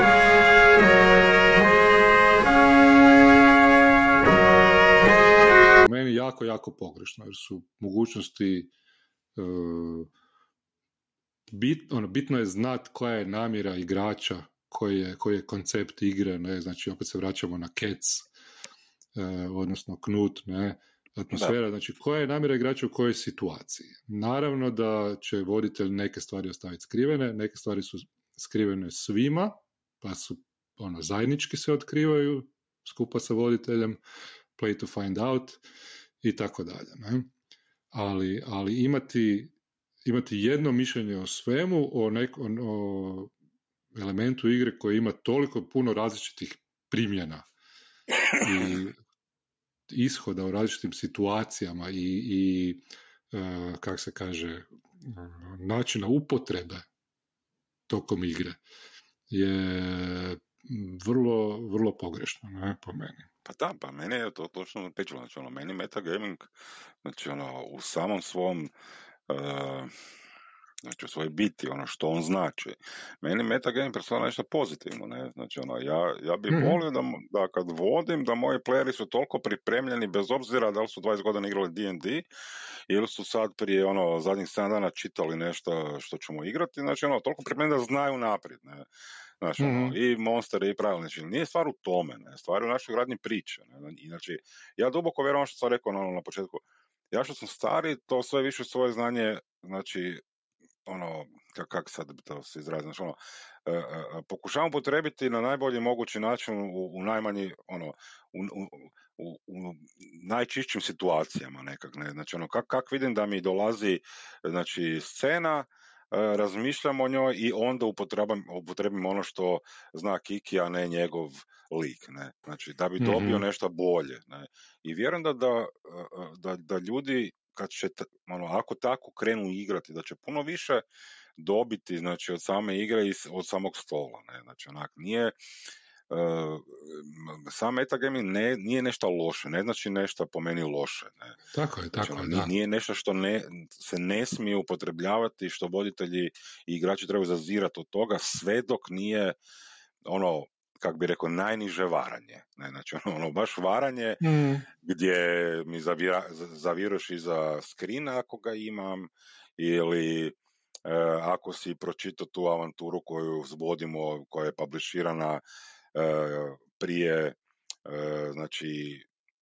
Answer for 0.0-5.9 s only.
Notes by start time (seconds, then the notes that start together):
0.00 G#3 G#4 C#5 F5
0.79 F#3 A#4 D#5
1.59 G#3 G#4 C5
2.43 C#4 C#5 F5
4.25 F#3 A#4 D#5
5.05 G#3 G#4 C5
5.49 F#4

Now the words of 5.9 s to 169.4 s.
meni jako, jako pogrešno, jer su mogućnosti uh, bit, ono, bitno je znat koja je namjera igrača, koji je, koji je koncept igre, ne? znači opet se vraćamo na kec, odnosno knut, ne? Atmosfera, znači koja je namjera igrača u kojoj situaciji. Naravno da će voditelj neke stvari ostaviti skrivene, neke stvari su skrivene svima, pa su ono, zajednički se otkrivaju skupa sa voditeljem, play to find out i tako dalje. Ne? Ali, ali imati, imati jedno mišljenje o svemu, o, nekom o elementu igre koji ima toliko puno različitih primjena i ishoda u različitim situacijama i, i uh, kak se kaže, načina upotrebe tokom igre je vrlo, vrlo pogrešno, ne, po meni. Pa da, pa meni je to točno pečilo, znači ono, meni metagaming, znači ono, u samom svom uh, znači u svojoj biti, ono što on znači. Meni metagame predstavlja nešto pozitivno, ne? Znači, ono, ja, ja bih mm volio da, da kad vodim, da moji playeri su toliko pripremljeni, bez obzira da li su 20 godina igrali D&D, ili su sad prije, ono, zadnjih 7 dana čitali nešto što ćemo igrati, znači, ono, toliko pripremljeni da znaju naprijed, ne? Znači, ono, mhm. i monster i pravilno, znači, nije stvar u tome, ne? Stvar u našoj gradnji priče, ne? Znači, ja duboko vjerujem što sam rekao ono, na početku, ja što sam stari, to sve više svoje znanje, znači, ono, kak, sad to se izrazio, znači ono, e, e, e, pokušavam potrebiti na najbolji mogući način u, u najmanji, ono, u, u, u, najčišćim situacijama nekak, ne, znači ono, kak, kak vidim da mi dolazi, znači, scena, razmišljam o njoj i onda upotrebim, upotrebim ono što zna Kiki, a ne njegov lik, ne, znači, da bi dobio mm nešto bolje, ne, i vjerujem da, da, da, da ljudi kad će, ono, ako tako krenu igrati, da će puno više dobiti znači, od same igre i od samog stola. Ne? Znači, onak, nije, sam metagaming ne, nije nešto loše, ne znači nešto po meni loše. Ne. Tako je, tako znači, je, da. Nije nešto što ne, se ne smije upotrebljavati, što voditelji i igrači trebaju zazirati od toga, sve dok nije ono, kak bi rekao, najniže varanje. Ne? Znači, ono, ono baš varanje Mm. gdje mi zavira, zaviruš iza skrina ako ga imam, ili e, ako si pročitao tu avanturu koju zvodimo, koja je publishirana e, prije, e, znači,